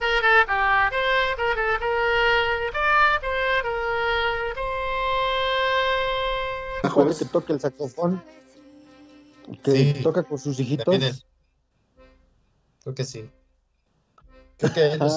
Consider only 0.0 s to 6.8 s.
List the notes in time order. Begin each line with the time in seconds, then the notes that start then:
0.00 A#4
0.21 A4
0.47 G4
0.91 C5
1.37 A#4
1.55 A4
1.80 A#4
2.73 D5
3.22 C5
3.63 A#4
4.56 C5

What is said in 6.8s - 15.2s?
Yahuas. cuate que toca el saxofón, que Sí. toca con sus hijitos. Es. Creo que sí. Creo que ellos